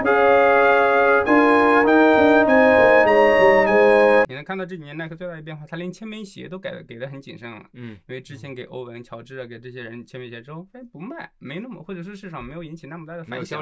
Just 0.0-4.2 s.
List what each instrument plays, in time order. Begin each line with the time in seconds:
0.00 tuba C#4, trombone G#4, horn C#5, trumpet F5
1.25 tuba D4, trombone F4, horn A#4, trumpet G#5
1.84 tuba D#4, trombone D#4, trumpet G5
2.17 tuba D4
2.46 tuba C4, horn C5, trumpet G#5
2.78 tuba A#3
3.04 tuba G#3, horn C#5, trumpet A#5
3.39 tuba G3
3.66 tuba G#3, horn C5, trumpet G#5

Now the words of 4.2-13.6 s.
你能看到这几年耐克最大的变化，它连签名鞋都改的给的很谨慎了。嗯因为之前给欧文、乔治啊，给这些人签名鞋之后，哎，不卖，没那么，或者是市场没有引起那么大的没有反响销。